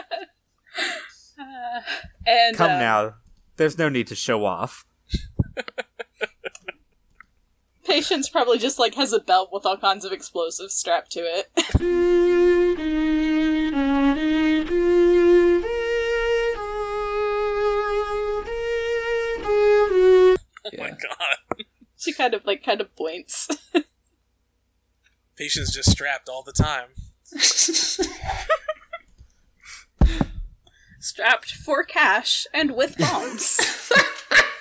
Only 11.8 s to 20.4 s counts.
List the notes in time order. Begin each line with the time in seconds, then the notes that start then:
11.80 F4
12.77 D#4
13.72 C#4
14.15 D#4
14.68 F4
15.63 A#4
16.55 G#4
18.46 A#4
19.43 G#4
19.90 F#4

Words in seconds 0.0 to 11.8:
Uh, and Come uh, now. There's no need to show off. Patience probably just like has a belt with all kinds of explosives strapped to it.